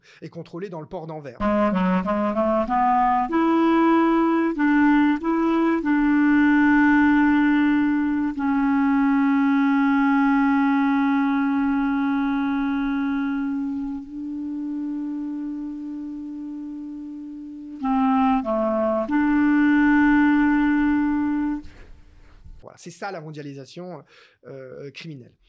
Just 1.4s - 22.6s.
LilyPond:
\new Staff \with { instrumentName = "clarinet" } { \time 4/4 \tempo 4 = 95 gis8 fis8 gis8 a8 b4 e'4~ | e'4 d'4 e'4 d'4~ | d'2. cis'4~ | cis'1~ |
cis'1 | d'1~ | d'2 c'4 a4 | d'1 | }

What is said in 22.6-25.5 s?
Voilà, c'est ça la mondialisation euh, criminelle.